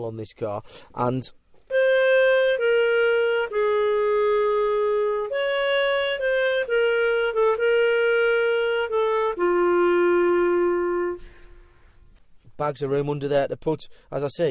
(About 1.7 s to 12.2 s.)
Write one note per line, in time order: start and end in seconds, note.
1.70 2.58 C5
2.58 3.48 A#4
3.50 5.30 G#4
5.30 6.19 C#5
6.19 6.64 C5
6.67 7.33 A#4
7.33 7.56 A4
7.57 8.89 A#4
8.89 9.34 A4
9.36 11.17 F4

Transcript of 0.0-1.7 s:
on this car, and